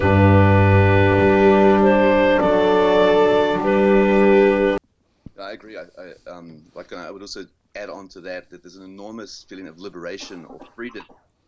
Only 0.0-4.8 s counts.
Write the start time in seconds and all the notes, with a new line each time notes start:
0.00 G2 D4 G4 B4
1.18 G3
1.82 C5
2.39 F#3 A4 D5
3.58 G3 G4 B4